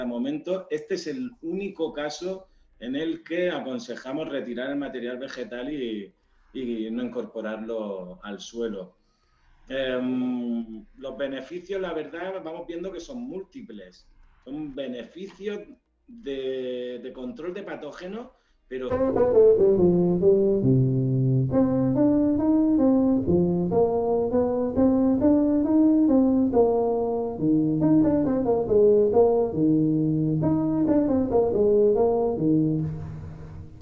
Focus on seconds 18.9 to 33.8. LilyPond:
\new Staff \with { instrumentName = "tuba" } { \time 4/4 \tempo 4 = 138 c'8 b8 a8 g8 f4 g4 | c2 c'4 d'4 | dis'4 c'4 f4 ais4~ | ais8 b4 c'4 d'4 dis'8~ |
dis'8 c'4 ais2 dis8~ | dis8 dis'8 d'8 c'8 ais8 gis4 ais8~ | ais8 dis2 dis'4 d'8 | c'8 ais8 gis4 ais4 dis4 | }